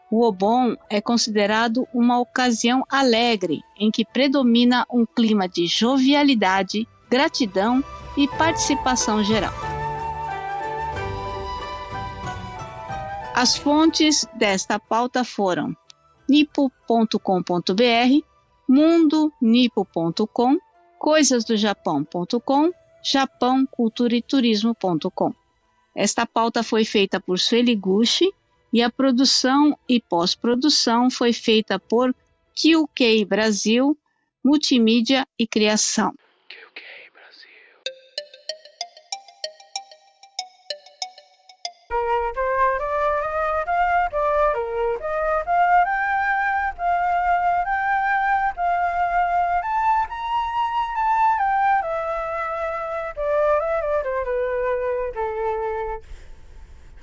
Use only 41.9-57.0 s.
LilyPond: \new Staff \with { instrumentName = "flute" } { \time 4/4 \tempo 4 = 136 ais'4 c''4 d''4 dis''4 | f''4 d''4 ais'4 dis''4 | f''4 g''2 f''4~ | f''4 g''2 f''4~ |
f''4. a''4 ais''4.~ | ais''8 a''4 g''4 e''4.~ | e''4. d''4 e''8 d''8 c''8 | b'2 a'2 | }